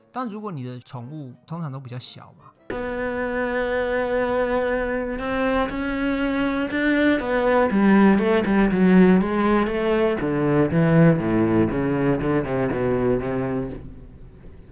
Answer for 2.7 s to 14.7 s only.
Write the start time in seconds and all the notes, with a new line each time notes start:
2.70 B3
5.19 C4
5.69 C#4
6.70 D4
7.19 B3
7.70 G3
8.18 A3
8.45 G3
8.71 F#3
9.21 G#3
9.67 A3
10.20 D3
10.71 E3
11.19 A2
11.70 C#3
12.21 D3
12.44 C3
12.72 B2
13.19 C3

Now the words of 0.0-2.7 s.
但如果你的宠物通常都比较小嘛，